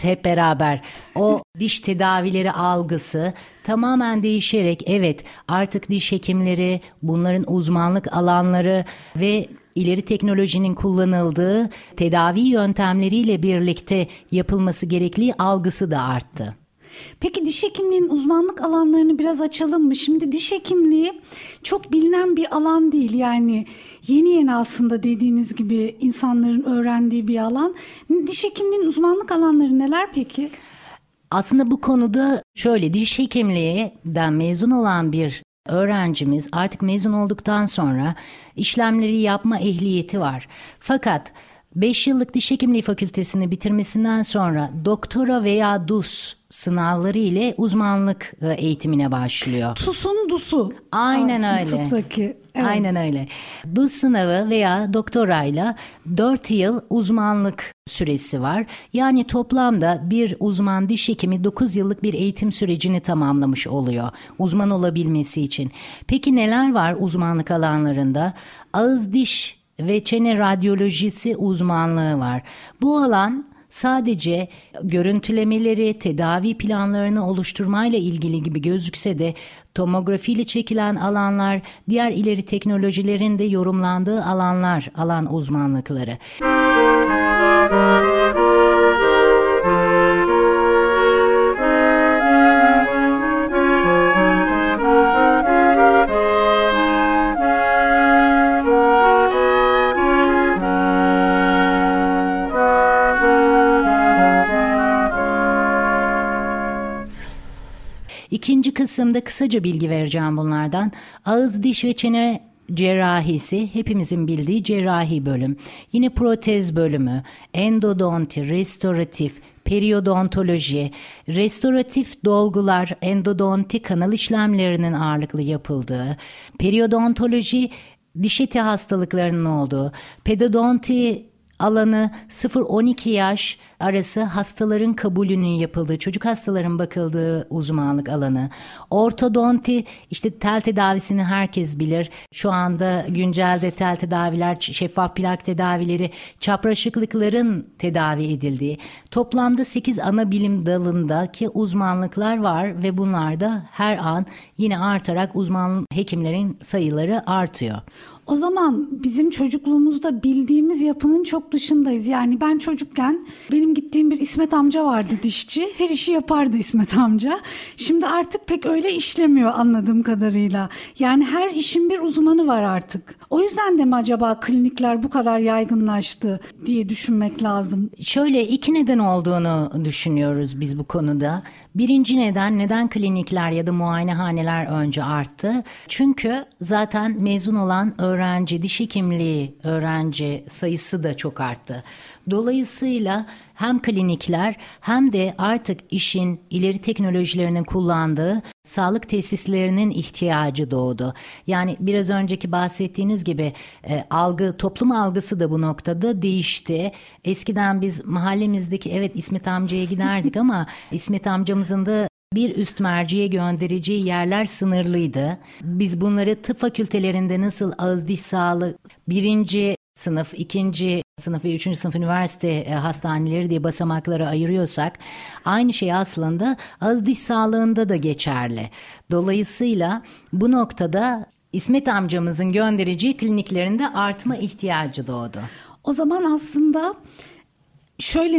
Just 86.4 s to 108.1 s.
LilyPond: <<
  \new Staff \with { instrumentName = "flute" } { \time 4/4 \tempo 4 = 93 c''4. d''8 dis''4 d''4 | c''2 cis''2 | dis''4 f''4 cis''4 gis''4~ | gis''4 fis''4 f''4 dis''4 |
gis''4 f''2 fis''4 | gis''2 fis''2~ | fis''4 dis''4 fis''4 f''4 | dis''4 cis''2. | }
  \new Staff \with { instrumentName = "oboe" } { \time 4/4 g'4 gis'4 ais'8 c''8 ais'4~ | ais'4 a'4 ais'2 | gis'2. cis''4~ | cis''8 c''8 ais'4 gis'8 ais'8 c''4~ |
c''4 gis'2 ais'4 | dis''4 cis''8 gis'8 ais'2~ | ais'4 fis'2 gis'4~ | gis'8 fis'8 f'2. | }
  \new Staff \with { instrumentName = "clarinet" } { \time 4/4 dis'4. f'8 g'4 f'4 | g'4 f'2 fis'4 | dis'4 cis'8 c'8 cis'8 dis'8 f'4 | dis'4 cis'8 dis'8 f'8 g'8 gis'4 |
dis'4 cis'2~ cis'8 fis'8~ | fis'4 f'4 cis'2~ | cis'4 b4 cis'2 | c'4 gis2. | }
  \new Staff \with { instrumentName = "bassoon" } { \time 4/4 c'8 ais8 gis4 g8 gis8 ais4 | dis4 f4 ais2 | c'4 cis'4 cis4 cis'8 f8 | fis8 gis8 ais8 c'8 cis'4 gis4~ |
gis4 cis'2 ais4 | b4 cis'4 fis2~ | fis4 b4 ais4 gis8 fis8 | gis4 cis2. | }
>>